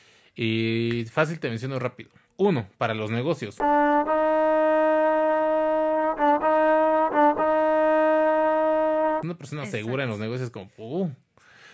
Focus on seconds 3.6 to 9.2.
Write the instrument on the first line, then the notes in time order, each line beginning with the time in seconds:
trombone
3.60 D4
4.05 D#4
6.17 D4
6.41 D#4
7.12 D4
7.37 D#4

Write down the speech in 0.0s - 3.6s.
y fácil te menciono rápido. Uno, para los negocios.